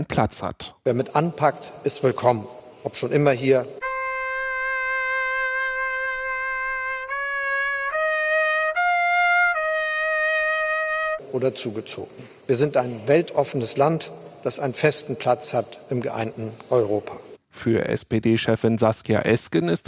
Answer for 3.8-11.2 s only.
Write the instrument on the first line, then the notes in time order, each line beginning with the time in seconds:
trumpet
3.81 C5
7.08 C#5
7.91 D#5
8.75 F5
9.54 D#5